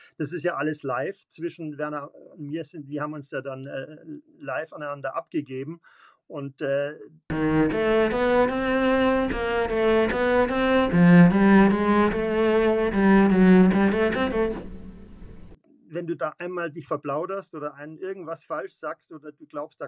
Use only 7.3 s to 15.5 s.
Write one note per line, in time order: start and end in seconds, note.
7.30 7.70 D#3
7.72 8.11 A3
8.11 8.48 B3
8.48 9.29 C4
9.31 9.69 A#3
9.69 10.09 A3
10.11 10.49 B3
10.49 10.89 C4
10.92 11.30 F3
11.30 11.71 G3
11.71 12.11 G#3
12.11 12.92 A3
12.92 13.30 G3
13.30 13.70 F#3
13.73 13.92 G3
13.92 14.12 A3
14.14 14.31 C4
14.31 14.51 A3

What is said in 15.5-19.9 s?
wenn du da einmal dich verplauderst oder einen irgendwas falsch sagst oder du glaubst, da